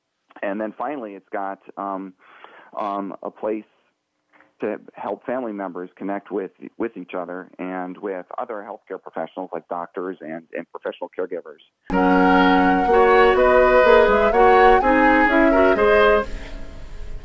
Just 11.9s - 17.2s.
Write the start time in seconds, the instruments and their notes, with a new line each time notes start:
11.90 bassoon F#3, clarinet C#4, oboe A#4, flute F#5
12.86 bassoon A#3, clarinet F#4
12.92 oboe C#5
13.34 bassoon B3, oboe B4, flute D#5
13.83 bassoon A#3, clarinet G#4
14.07 bassoon G#3, flute E5
14.31 bassoon A#3, clarinet F#4, oboe C#5, flute F#5
14.80 bassoon C4, clarinet D#4, oboe G#4, flute G#5
15.26 bassoon C#4, clarinet E4, flute E5
15.51 clarinet F#4, oboe A#4
15.74 bassoon G#3, clarinet G#4, oboe C5, flute D#5